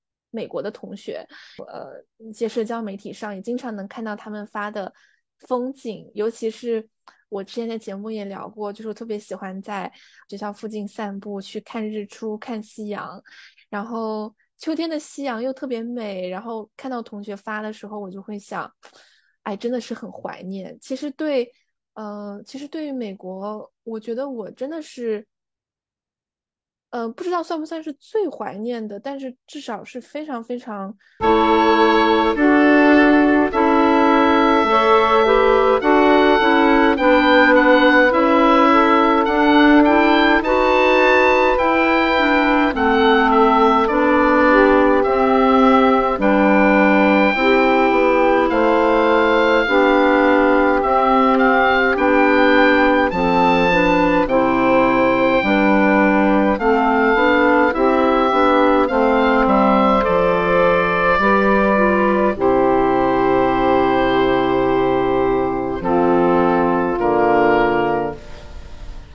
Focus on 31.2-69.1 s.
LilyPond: <<
  \new Staff \with { instrumentName = "oboe" } { \time 4/4 \tempo 4 = 52 cis''4 a'4 e''2 | fis''4 g''8 fis''8 e''4 fis''8 g''8 | a''4 g''4 fis''8 e''8 d''4 | e''4 g''2 f''4~ |
f''4 e''8 f''8 g''4 a''4 | g''2 f''4 e''4 | f''8 e''8 d''2 c''4~ | c''2 a'4 ais'4 | }
  \new Staff \with { instrumentName = "saxophone" } { \time 4/4 a'4 fis'4 a'4 cis''8 b'8 | a'4 b'4. a'4. | b'2 a'4. g'8~ | g'4 b'4 g'4 c''4 |
g'2. a'8 b'8 | c''4 b'4 a'4 g'4 | c''2 b'4 g'4~ | g'2 f'2 | }
  \new Staff \with { instrumentName = "clarinet" } { \time 4/4 e'4 d'4 e'4 a'8 g'8 | fis'8 e'8 d'4 e'4 d'8 e'8 | fis'4 e'8 d'8 c'4 d'4 | c'4 d'4 e'2 |
d'4 c'4 d'4 c'8 d'8 | e'4 d'4 c'8 d'8 e'8 d'8 | c'4 a'4 g'8 f'8 e'4~ | e'2 c'4 ais4 | }
  \new Staff \with { instrumentName = "bassoon" } { \time 4/4 a4 d'4 cis'4 a4 | d'8 cis'8 b4 cis'4 d'4 | dis'4 e'4 a4 b4 | c'4 g4 c'8 b8 a4 |
b4 c'4 b4 f4 | c4 g4 a8 b8 c'8 b8 | a8 g8 f4 g4 c4~ | c2 f4 d4 | }
>>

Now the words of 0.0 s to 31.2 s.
美国的同学，呃，一些社交媒体上也经常能看到他们发的风景，尤其是。我之前在节目也聊过，就是我特别喜欢在学校附近散步，去看日出、看夕阳。然后秋天的夕阳又特别美，然后看到同学发的时候，我就会想，哎，真的是很怀念。其实对，呃，其实对于美国，我觉得我真的是，呃，不知道算不算是最怀念的，但是至少是非常非常